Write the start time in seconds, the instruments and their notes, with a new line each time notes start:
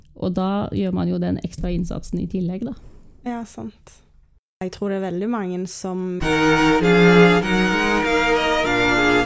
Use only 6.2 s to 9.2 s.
6.21 cello D#3, viola D#4, violin A#4 F#5
6.80 cello F3, viola D4, violin G#4 F5
7.41 cello F#3, viola D#4, violin A#4 F#5
7.72 cello G#3
8.03 cello A#3, violin F5
8.35 violin D#5
8.64 cello A#2, viola D4, violin F5
8.95 violin G#4